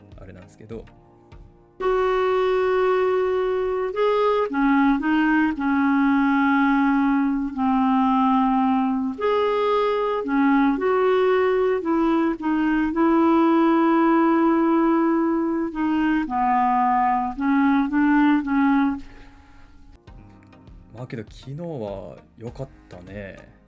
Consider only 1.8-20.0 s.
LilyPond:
\new Staff \with { instrumentName = "clarinet" } { \time 4/4 \tempo 4 = 112 fis'1 | gis'4 cis'4 dis'4 cis'4~ | cis'2~ cis'8. c'4~ c'16~ | c'4.~ c'16 gis'2 cis'16~ |
cis'8. fis'2 e'4 dis'16~ | dis'8. e'2.~ e'16~ | e'2 dis'4 b4~ | b4 cis'4 d'4 cis'4 | }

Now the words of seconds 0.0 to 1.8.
あれなんですけど。う